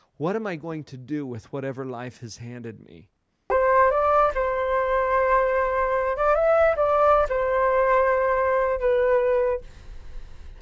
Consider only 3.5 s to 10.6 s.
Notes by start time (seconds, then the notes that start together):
3.50 C5
3.90 D5
4.34 C5
6.16 D5
6.35 E5
6.76 D5
7.29 C5
8.79 B4